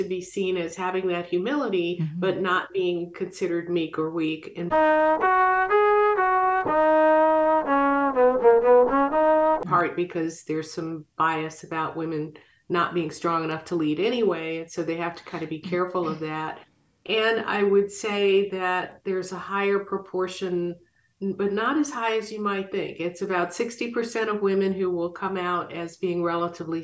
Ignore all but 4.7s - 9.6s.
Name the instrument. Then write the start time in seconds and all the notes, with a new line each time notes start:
trombone
4.70 D#4
5.21 F#4
5.69 G#4
6.16 F#4
6.67 D#4
7.65 C#4
8.14 B3
8.41 A#3
8.61 B3
8.89 C#4
9.11 D#4